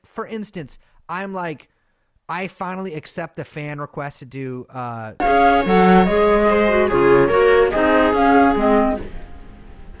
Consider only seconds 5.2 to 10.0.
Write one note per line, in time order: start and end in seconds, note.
5.20 5.64 G#4
5.20 6.45 C#5
5.20 5.62 F5
5.27 5.65 C#4
5.65 6.07 F#3
5.65 6.06 A4
5.65 6.05 F#5
6.05 6.90 G#3
6.05 6.68 G#4
6.05 6.88 D#5
6.49 6.87 C5
6.68 6.89 F#4
6.87 7.29 C#3
6.87 7.29 F4
6.87 7.27 G#4
6.87 7.71 C#5
7.27 7.71 A#3
7.27 7.71 F#4
7.27 7.69 A#4
7.70 8.12 C4
7.70 8.14 D#4
7.70 8.95 G#4
7.70 8.12 D#5
8.12 8.54 C#4
8.12 8.55 C#4
8.12 8.56 F5
8.55 8.96 G#3
8.55 8.97 C4
8.55 9.00 D#5